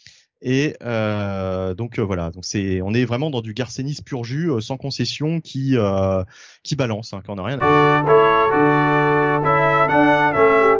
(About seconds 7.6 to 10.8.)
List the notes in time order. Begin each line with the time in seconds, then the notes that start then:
7.60 D3 F#4 A4 D5
8.06 A3 E4 C#5
8.50 D3 F#4 D5
9.43 C#4 E4 E5
9.88 D4 F#5
10.32 A3 C#4 E5
10.60 G4